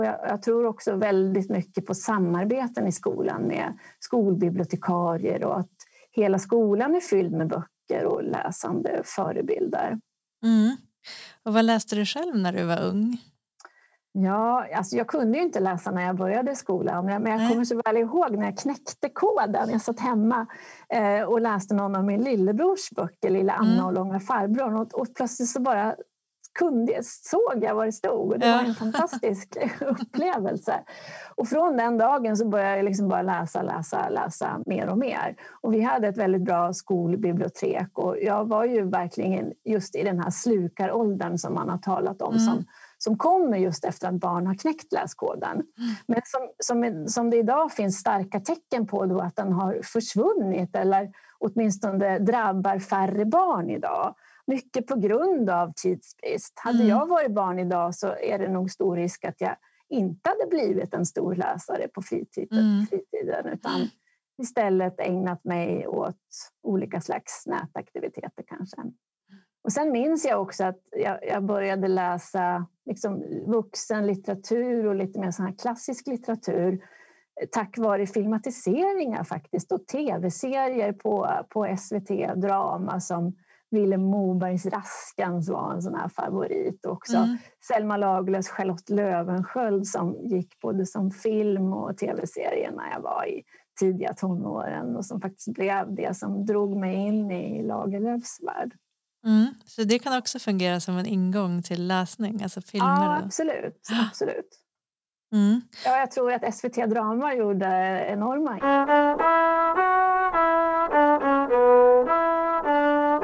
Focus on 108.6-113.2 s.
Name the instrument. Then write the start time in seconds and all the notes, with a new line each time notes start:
trombone
108.61 C#4
108.87 D4
109.20 E4
109.75 F#4
110.33 E4
110.91 D4
111.21 C#4
111.48 B3
112.06 E4
112.64 D4